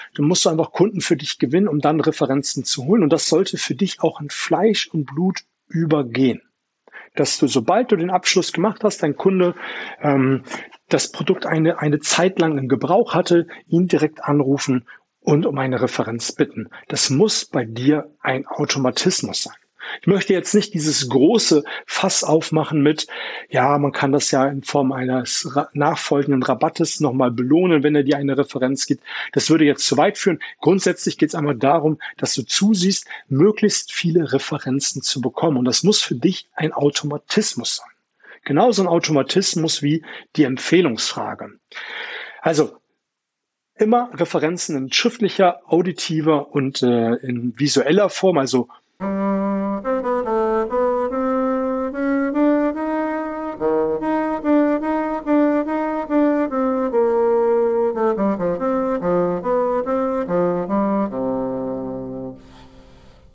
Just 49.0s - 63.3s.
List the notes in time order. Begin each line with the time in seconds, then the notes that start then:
49.00 G3
49.83 C4
50.02 B3
50.24 A3
50.69 B3
51.09 C4
51.92 C#4
52.32 D4
52.74 D#4
53.58 D#3
54.00 D#4
54.42 D4
54.80 D#4
55.25 D4
55.65 D#4
56.08 D4
56.49 C4
56.91 A#3
57.94 A3
58.16 G3
58.37 F3
58.58 C4
59.00 F3
59.41 B3
59.84 C4
60.27 F3
60.67 G3
61.09 C3